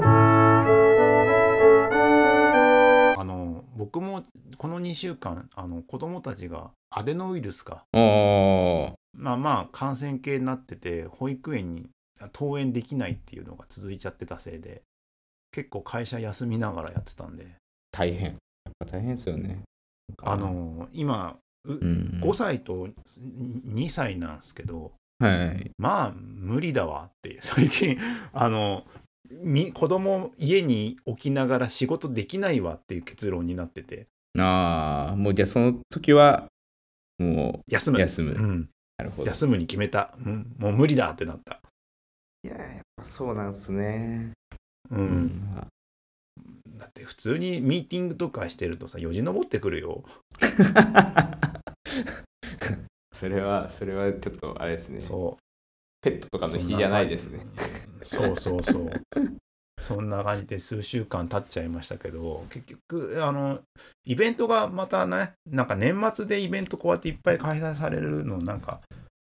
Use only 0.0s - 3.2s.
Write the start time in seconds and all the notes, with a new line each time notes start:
0.00 A2 C#4 E4 A4
0.64 A3 A4 E5
0.96 B3 D4
1.26 C#4 E4
1.57 A3 C#4
1.90 D4 F#5
2.22 C#4
2.52 B3 B4 G5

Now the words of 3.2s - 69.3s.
あの、僕も この2週間、あの子供たちがアデノウイルスか。ああ、まあまあ感染系になってて、保育園に登園できないっていうのが続いちゃってたせいで、結構会社休みながらやってたんで、大変。やっぱ大変ですよね。あ、の、今、ううん、5歳と2歳なんですけど、はい。まあ無理だわって 最近あのみ子供家に置きながら仕事できないわっていう結論になっててああ、もうじゃあその時は、も休むう休む。うん、なるほど。休むに決めた、うん、もう無理だってなった、いや、やっぱそうなんですね。うんうん。だって普通にミーティングとかしてるとさよじ登ってくるよそれは、それはちょっとあれですね。そペットとかうの日じゃないですね。そうそうそうそんな感じで数週間経っちゃいましたけど結局あのイベントがまたねなんか年末でイベントこうやっていっぱい開催されるのなんか